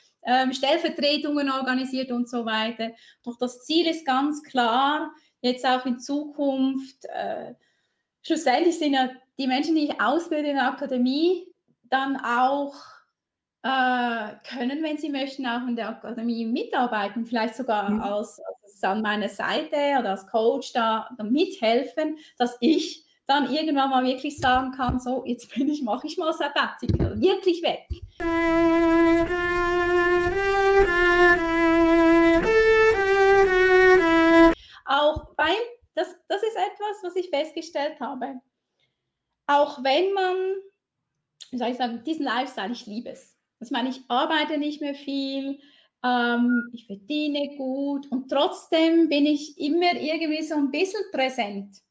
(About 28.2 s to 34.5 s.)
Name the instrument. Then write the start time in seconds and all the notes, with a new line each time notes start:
cello
28.20 E4
29.27 F4
30.31 G4
30.84 F4
31.36 E4
32.43 A4
32.93 G4
33.45 F#4
33.98 E4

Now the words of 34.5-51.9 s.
Auch beim das, das ist etwas, was ich festgestellt habe. Auch wenn man, wie soll ich sagen, diesen Lifestyle, ich liebe es. Das meine, ich arbeite nicht mehr viel, ähm, ich verdiene gut und trotzdem bin ich immer irgendwie so ein bisschen präsent.